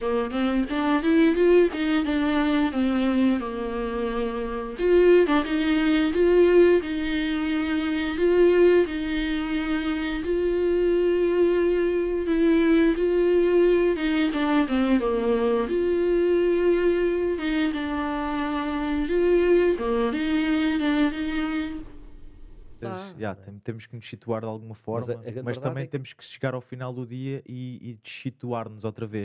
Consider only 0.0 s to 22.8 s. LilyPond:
\new Staff \with { instrumentName = "viola" } { \time 4/4 \tempo 4 = 88 ais8 c'8 d'8 e'8 f'8 dis'8 d'4 | c'4 ais2 f'8. d'16 | dis'4 f'4 dis'2 | f'4 dis'2 f'4~ |
f'2 e'4 f'4~ | f'8 dis'8 d'8 c'8 ais4 f'4~ | f'4. dis'8 d'2 | f'4 ais8 dis'4 d'8 dis'4 | }